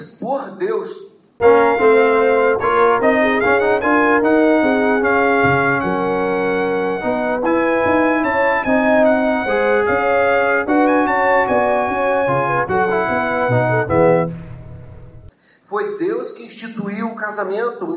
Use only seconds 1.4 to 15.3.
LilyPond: <<
  \new Staff \with { instrumentName = "trumpet" } { \time 4/4 \tempo 4 = 149 f''2. cis''4 | dis''4 f''8 fis''8 gis''4 fis''4~ | fis''4 f''2 fis''4~ | fis''2. gis''4~ |
gis''4 a''4 gis''4 fis''4~ | fis''4 f''2 fis''8 gis''8 | a''4 gis''2. | fis''2. e''4 | }
  \new Staff \with { instrumentName = "horn" } { \time 4/4 ais'4 c''2 ais'4~ | ais'8 gis'4. ais'2 | gis'2. ais'4~ | ais'2 b'2~ |
b'4 cis''4 dis''2 | c''4 cis''2 b'4 | cis''4 d''4 cis''4. b'8 | a'4 b'4. a'8 gis'4 | }
  \new Staff \with { instrumentName = "trombone" } { \time 4/4 cis'4 c'2 f'4 | dis'4 cis'8 dis'8 f'4 dis'4~ | dis'4 cis'2.~ | cis'2 dis'4 e'4~ |
e'2 dis'2 | gis'2. fis'4~ | fis'2. f'4 | fis'8 e'4. dis'4 b4 | }
  \new Staff \with { instrumentName = "tuba" } { \time 4/4 ais4 a2 ais4 | c'4 cis'4 d'4 dis'4 | c'4 cis'4 cis4 fis4~ | fis2 b4 e'4 |
dis'4 cis'4 c'2 | gis4 cis'2 d'4 | cis'4 b4 cis'4 cis4 | fis4 b4 b,4 e4 | }
>>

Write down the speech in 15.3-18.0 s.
Foi Deus que instituiu o casamento.